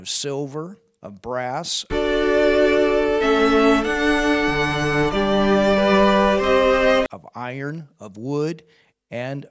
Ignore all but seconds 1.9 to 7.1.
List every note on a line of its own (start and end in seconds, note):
1.90 3.18 D4
1.90 3.18 F#4
1.90 5.12 A4
1.90 3.20 D5
3.20 3.85 A3
3.20 3.83 C#4
3.20 3.84 E5
3.83 5.76 D4
3.83 4.47 D4
3.83 5.11 F#5
4.47 5.12 D3
5.11 6.40 G3
5.11 5.76 G4
5.11 6.40 D5
5.77 7.06 G4
5.77 6.38 B4
6.38 7.04 C4
6.38 7.02 C5
6.38 7.06 D#5